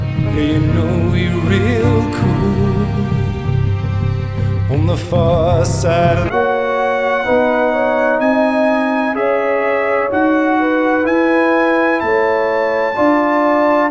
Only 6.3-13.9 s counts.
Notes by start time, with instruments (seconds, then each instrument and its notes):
6.30 tuba A#3, trombone F#4, horn C#5, trumpet F#5
7.24 tuba B3, trombone D#4, horn B4
7.72 horn C#5
8.19 tuba C4, horn D#5, trumpet G#5
9.13 tuba C#4, trombone G#4, horn C#5, trumpet E5
10.10 tuba D#4, trombone F#4, trumpet F#5
10.59 horn B4
11.03 trombone E4, tuba E4, trumpet G#5
12.00 tuba A3, horn C#5, trumpet A5
12.95 tuba D4, trombone F4, horn D5